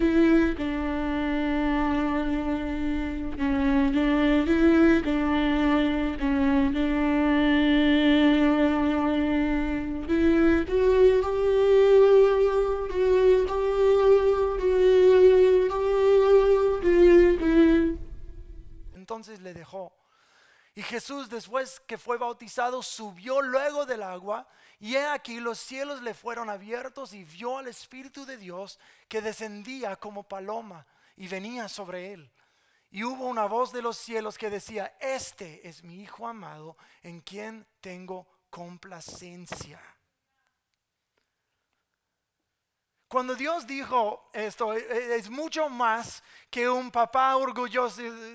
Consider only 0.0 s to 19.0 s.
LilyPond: \new Staff \with { instrumentName = "viola" } { \time 4/4 \tempo 4 = 107 e'4 d'2.~ | d'2 cis'4 d'4 | e'4 d'2 cis'4 | d'1~ |
d'2 e'4 fis'4 | g'2. fis'4 | g'2 fis'2 | g'2 f'4 e'4 | }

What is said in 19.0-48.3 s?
Entonces le dejó. Y Jesús, después que fue bautizado, subió luego del agua y he aquí los cielos le fueron abiertos y vio al Espíritu de Dios que descendía como paloma y venía sobre él. Y hubo una voz de los cielos que decía, este es mi Hijo amado en quien tengo complacencia. Cuando Dios dijo esto, e, e, es mucho más que un papá orgulloso,